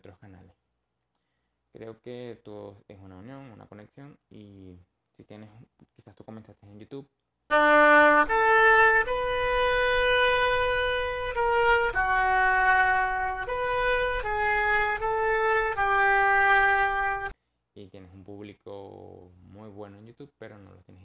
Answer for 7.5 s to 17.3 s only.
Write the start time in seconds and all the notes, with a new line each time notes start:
7.50 D4
8.28 A4
9.06 B4
11.35 A#4
11.93 F#4
13.47 B4
14.23 G#4
15.00 A4
15.76 G4